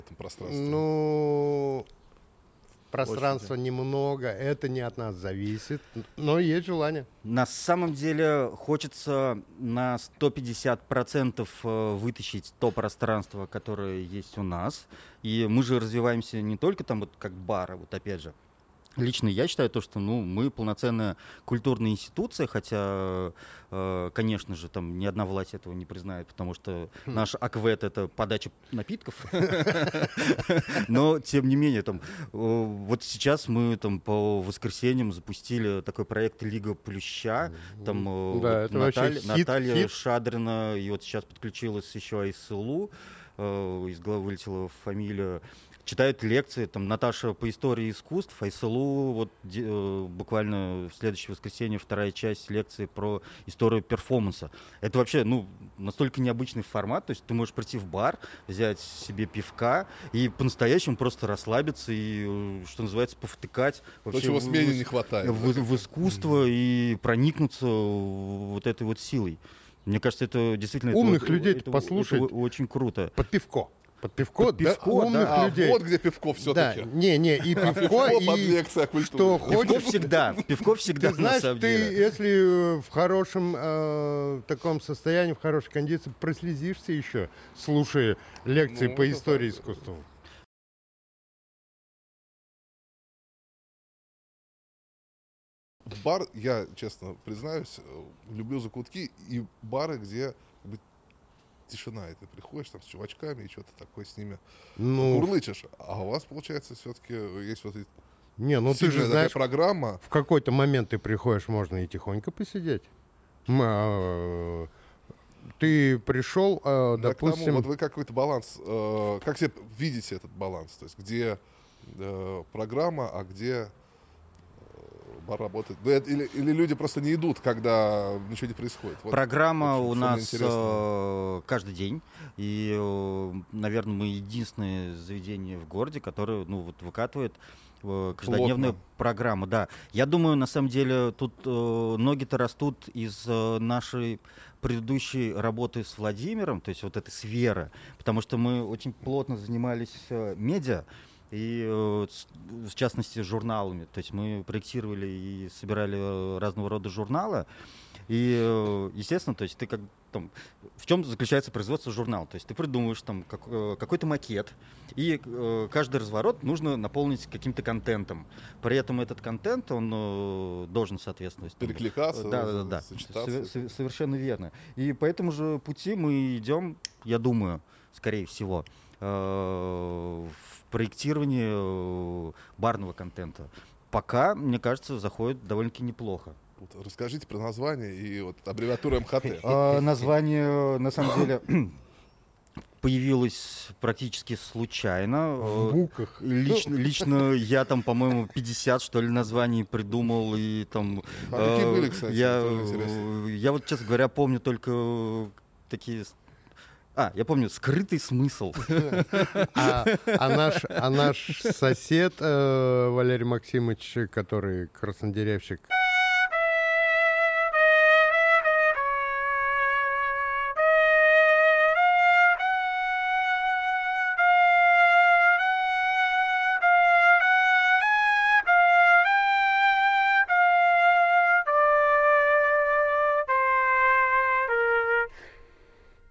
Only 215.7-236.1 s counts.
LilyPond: \new Staff \with { instrumentName = "trumpet" } { \time 4/4 \tempo 4 = 99 fis''4 e''2 dis''4 | e''8 dis''8 cis''2. | dis''2 f''4 fis''4~ | fis''2 f''2 |
fis''2 f''4 fis''4 | gis''4 f''4 g''2 | f''2 d''2~ | d''4 c''2 ais'4 | }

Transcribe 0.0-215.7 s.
этом пространстве? Ну, пространства немного, это не от нас зависит, но есть желание. На самом деле хочется на 150% э, вытащить то пространство, которое есть у нас. И мы же развиваемся не только там вот как бар, а вот опять же. Лично я считаю то, что ну, мы полноценная культурная институция, хотя, э, конечно же, там ни одна власть этого не признает, потому что наш АКВЭД— это подача напитков. Но, тем не менее, там, э, вот сейчас мы там по воскресеньям запустили такой проект «Лига Плюща». Там э, Наталья. Шадрина, и вот сейчас подключилась еще Айсылу, э, из головы вылетела фамилия, читает лекции, там Наташа по истории искусств, Айсылу вот де- э, буквально в следующее воскресенье вторая часть лекции про историю перформанса. Это вообще, ну, настолько необычный формат, то есть ты можешь прийти в бар, взять себе пивка и по-настоящему просто расслабиться и, э, что называется, повтыкать. То, вообще чего в- смене не хватает. в, в искусство и проникнуться вот этой вот силой. Мне кажется, это действительно... это Умных вот- людей это- послушать. это очень круто. Под пивко. Под пивко, Под да, пивко, умных да. А, людей. вот где пивко да, все-таки. не, не, и пивко, и что Пивко хочешь, всегда, пивко всегда, Ты знаешь, ты, если э, в хорошем э, таком состоянии, в хорошей кондиции, прослезишься еще, слушая лекции Ну, по истории искусства. В бар, я честно признаюсь, э, люблю закутки и бары, где тишина, и ты приходишь там с чувачками и что-то такое с ними Ну, курлычешь. А у вас, получается, все-таки есть вот не, ну ты же знаешь, программа. в какой-то момент ты приходишь, можно и тихонько посидеть. А, Ты пришел, э, Да, к тому, допустим, вот вы какой-то баланс, э, как себе видите этот баланс? То есть где э, программа, а где э, бар работает? Да или, или люди просто не идут, когда ничего не происходит? Вот Программа очень- у нас э, каждый день. И, наверное, мы единственное заведение в городе, которое ну, вот, выкатывает э, каждодневную Плотно. программу. Да. Я думаю, на самом деле, тут э, ноги-то растут из э, нашей предыдущей работы с Владимиром, то есть вот этой сферы, потому что мы очень плотно занимались э, медиа, и э, в частности журналами. То есть мы проектировали и собирали э, разного рода журналы. И, э, естественно, то есть ты как там, в чем заключается производство журнала? То есть ты придумываешь там как, какой-то макет, и э, каждый разворот нужно наполнить каким-то контентом. При этом этот контент, он э, должен соответствовать. там, Перекликаться, да, да, да. сочетаться. Совершенно верно. И по этому же пути мы идем, я думаю, скорее всего, в проектировании э, барного контента. Пока, мне кажется, заходит довольно-таки неплохо. Вот расскажите про название и вот аббревиатуру МХТ. А, Название, на самом деле, появилось практически случайно. В Э, буках. Лично, лично я там, по-моему, 50, что ли, названий придумал. И там, А какие э, были, кстати? Я, я вот, честно говоря, помню только такие... А, я помню, скрытый смысл. А, а наш, а наш сосед э, Валерий Максимович, который краснодеревщик,